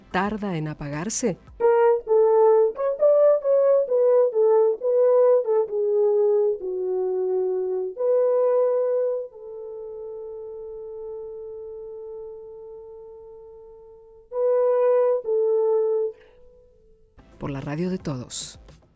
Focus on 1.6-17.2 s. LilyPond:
\new Staff \with { instrumentName = "horn" } { \time 4/4 \tempo 4 = 132 ais'4 a'4. cis''8 d''4 | cis''4 b'4 a'4 b'4~ | b'8 a'8 gis'2 fis'4~ | fis'2 b'2~ |
b'4 a'2.~ | a'1~ | a'1 | b'2 a'2 | }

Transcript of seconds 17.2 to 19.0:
por la radio de todos.